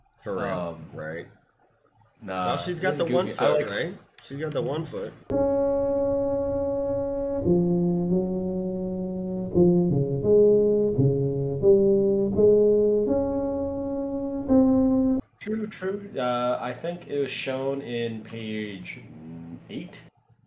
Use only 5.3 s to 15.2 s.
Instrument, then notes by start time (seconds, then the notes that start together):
tuba
5.30 C#4
7.44 F3
8.09 F#3
9.55 F3
9.89 C#3
10.23 G#3
10.97 C#3
11.61 G3
12.36 G#3
13.06 C#4
14.48 C4